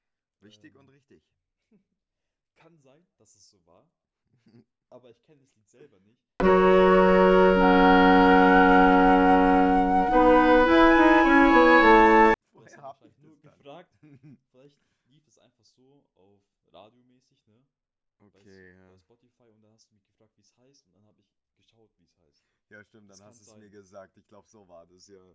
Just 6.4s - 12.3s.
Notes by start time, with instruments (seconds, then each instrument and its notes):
6.40 bassoon F#3, clarinet F#4, oboe A#4, flute C#5
7.55 clarinet C#4, flute F#5
10.08 bassoon B3, clarinet D#4, oboe B4
10.63 clarinet E4, bassoon E4, flute G#5
10.96 bassoon D#4
11.23 bassoon C#4, oboe C#5
11.52 bassoon B3
11.81 bassoon A3, flute A5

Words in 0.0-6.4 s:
Wichtig Ähm, und richtig. Kann sein, dass es so war, aber ich kenne das Lied selber nicht.